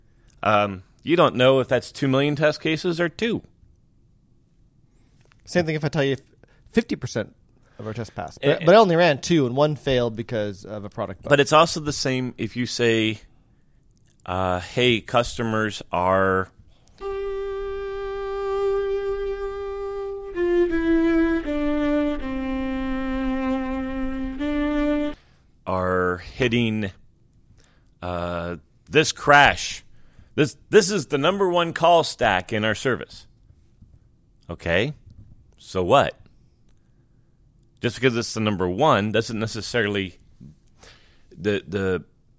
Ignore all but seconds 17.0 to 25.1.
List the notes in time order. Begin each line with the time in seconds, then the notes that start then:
17.00 G4
20.34 F4
20.69 E4
21.44 D4
22.20 C4
24.39 D4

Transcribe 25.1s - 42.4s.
are hitting uh, this crash. This this is the number one call stack in our service." Okay, so what? Just because it's the number one doesn't necessarily the the